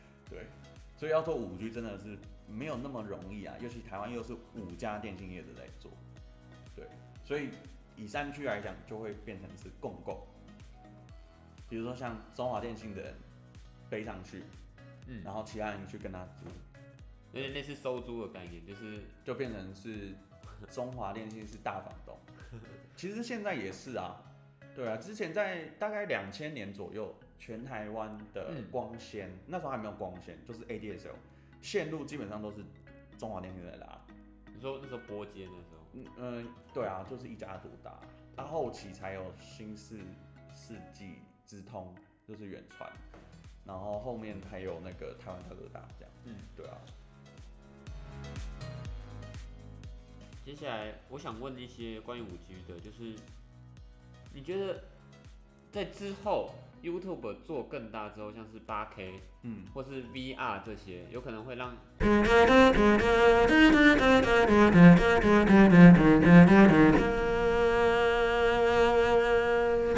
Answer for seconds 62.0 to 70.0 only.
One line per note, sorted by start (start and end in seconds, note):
62.02 62.25 G#3
62.25 62.48 A#3
62.48 62.72 C4
62.76 62.99 G#3
62.99 63.48 A#3
63.48 63.73 D#4
63.73 63.97 D4
63.99 64.23 C4
64.23 64.47 A#3
64.47 64.72 G#3
64.73 64.97 F3
64.97 65.22 A#3
65.22 65.47 G#3
65.48 65.70 G3
65.70 65.95 F3
65.96 66.21 D#3
66.25 66.47 F3
66.47 66.69 G3
66.69 66.93 D#3
66.98 69.95 A#3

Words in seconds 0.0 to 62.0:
对，所以要做五 G 真的是没有那么容易啊，尤其台湾又是五家电信业者在做，对，所以以山区来讲就会变成是共购，比如说像中华电信的人背上去，嗯，然后其他人去跟他租，有点类似收租的概念，就是就变成是中华电信是大房东。其实现在也是啊，对啊，之前在大概两千年左右，全台湾的光纤、嗯、那时候还没有光纤，就是 ADSL 线路基本上都是中华电信在拉。你说那时候拨接那时候？嗯嗯，对啊，就是一家独大，到后期才有新世世纪资通，就是远传，然后后面还有那个台湾特哥大这样。嗯，对啊。接下来我想问一些关于五 G 的，就是 你觉得在之后 YouTube 做更大之后，像是八 K，嗯，或是 VR 这些，有可能会让